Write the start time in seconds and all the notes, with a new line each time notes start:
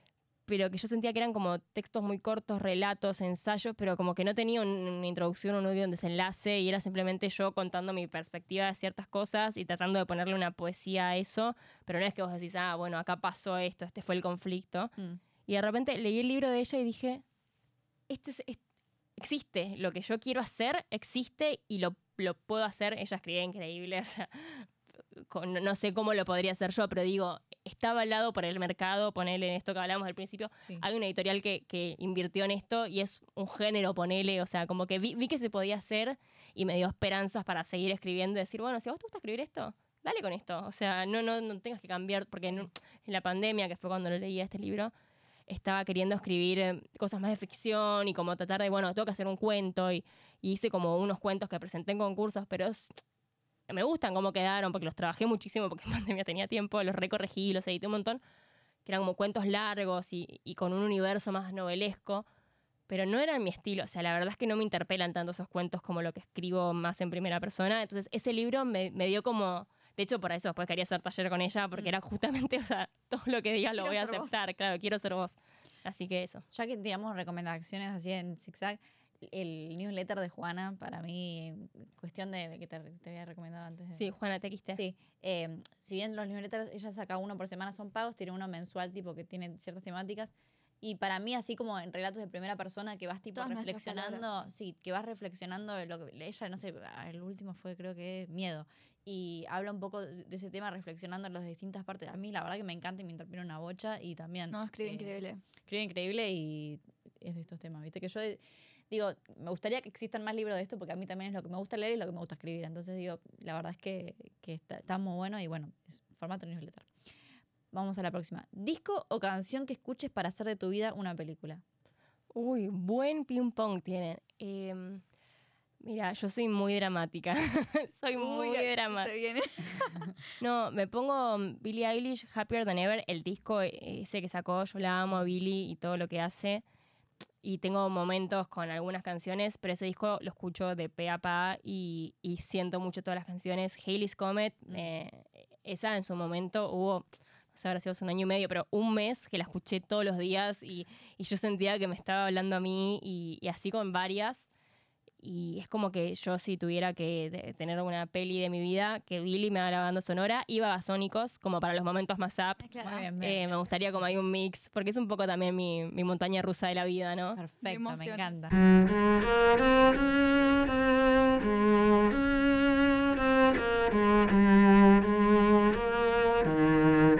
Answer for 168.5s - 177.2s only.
168.51 F#3
168.87 G#3
169.22 A#3
169.58 C4
169.95 C#4
170.67 C4
171.42 G#3
172.11 C#4
173.17 C4
173.57 A#3
173.91 G#3
174.30 G3
175.02 G#3
175.73 A#3
176.45 D#3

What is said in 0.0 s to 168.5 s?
Pero que yo sentía que eran como textos muy cortos, relatos, ensayos, pero como que no tenía un- una introducción, un audio, un desenlace, y era simplemente yo contando mi perspectiva de ciertas cosas y tratando de ponerle una poesía a eso. Pero no es que vos decís, ah, bueno, acá pasó esto, este fue el conflicto. Mm. Y de repente leí el libro de ella y dije, este es- es- existe, lo que yo quiero hacer existe y lo, lo puedo hacer. Ella escribía increíble, o sea, con- no sé cómo lo podría hacer yo, pero digo, está avalado por el mercado, ponerle en esto que hablamos al principio. Sí. Hay una editorial que, que invirtió en esto y es un género, ponele, o sea, como que vi, vi que se podía hacer y me dio esperanzas para seguir escribiendo y decir, bueno, si a vos te gusta escribir esto, dale con esto. O sea, no, no, no tengas que cambiar, porque en, en la pandemia, que fue cuando lo leí este libro, estaba queriendo escribir eh, cosas más de ficción y como tratar de, bueno, tengo que hacer un cuento y, hice como unos cuentos que presenté en concursos, pero me gustan cómo quedaron porque los trabajé muchísimo porque en pandemia tenía tiempo, los recorregí, los edité un montón, que eran como cuentos largos y, con un universo más novelesco, pero no eran mi estilo, o sea, la verdad es que no me interpelan tanto esos cuentos como lo que escribo más en primera persona, entonces ese libro me dio como... De hecho, por eso después quería hacer taller con ella, porque era justamente, o sea, todo lo que digas lo Quiero voy a ser vos. aceptar, claro, quiero ser vos. Así que eso. Ya que tiramos recomendaciones así en zigzag, el newsletter de Juana, para mí, cuestión de que te, te había recomendado antes. de- Sí, Juana, te quiste. Sí, eh, si bien los newsletters, ella saca uno por semana, son pagos, tiene uno mensual tipo que tiene ciertas temáticas. Y para mí, así como en relatos de primera persona, que vas tipo Todas reflexionando, sí, que vas reflexionando lo que ella, no sé, el último fue creo que miedo. Y habla un poco de ese tema reflexionando en las distintas partes. A mí la verdad que me encanta y me interpela una bocha y también... No, escribe eh, increíble. Escribe increíble y es de estos temas, ¿viste? Que yo digo, me gustaría que existan más libros de esto porque a mí también es lo que me gusta leer y lo que me gusta escribir. Entonces digo, la verdad es que, que está, está muy bueno y bueno, es formato newsletter. Vamos a la próxima. ¿Disco o canción que escuches para hacer de tu vida una película? Uy, buen ping pong tienen. Eh, mira, yo soy muy dramática. soy muy dramática. viene. No, me pongo Billie Eilish, Happier Than Ever, el disco ese que sacó, yo la amo a Billie y todo lo que hace. Y tengo momentos con algunas canciones, pero ese disco lo escucho de pe a pa y, y siento mucho todas las canciones. Haley's Comet, eh, esa en su momento hubo, no sé, habrá sido hace un año y medio, pero un mes que la escuché todos los días y, y yo sentía que me estaba hablando a mí y, y así con varias. Y es como que yo si tuviera que tener una peli de mi vida, que Billy me haga la banda sonora, iba a Sónicos como para los momentos más up. Claro. Muy bien, Eh, me gustaría como hay un mix, porque es un poco también mi, mi montaña rusa de la vida, ¿no? Perfecto, me encanta.